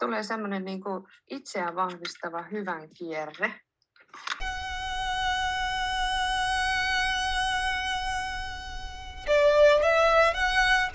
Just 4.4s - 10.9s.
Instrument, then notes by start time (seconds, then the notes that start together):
violin
4.40 F#5
9.27 D5
9.82 E5
10.33 F#5